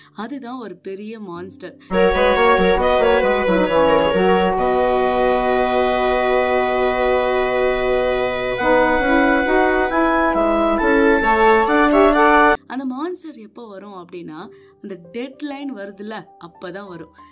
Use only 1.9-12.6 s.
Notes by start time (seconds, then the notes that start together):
1.90 F#3 F#4 A#4 C#5
2.14 G#3 B4
2.35 A#3 C#5
2.57 F#3 A#4
2.76 B3 B4 D#5
2.99 A#3 C#5
3.21 G#3 B4
3.46 F#3 E4
3.57 D#4
3.65 E3 C#5
3.71 C#4
3.89 A#4
4.01 G#4
4.10 F#3 F#4 A#4
4.55 B2 B4 D#5
8.57 B3 D#4 F#5
8.99 C#4 E4
9.45 D#4 F#4
9.89 E4 G#5
10.34 G#3 E5
10.77 C#4 A4 A5
11.21 A3 A4 C#5
11.67 D4 D5 F#5
11.89 G4 C#5 E5
12.13 A4 D5 F#5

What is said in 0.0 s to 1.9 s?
அதுதான் ஒரு பெரிய மான்ஸ்டர்